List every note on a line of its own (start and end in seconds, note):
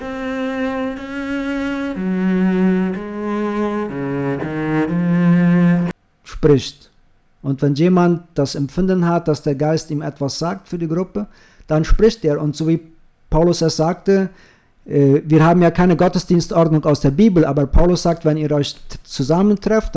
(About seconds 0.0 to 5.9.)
0.00 0.97 C4
0.97 1.95 C#4
1.95 2.94 F#3
2.95 3.89 G#3
3.89 4.38 C#3
4.43 4.88 D#3
4.88 5.86 F3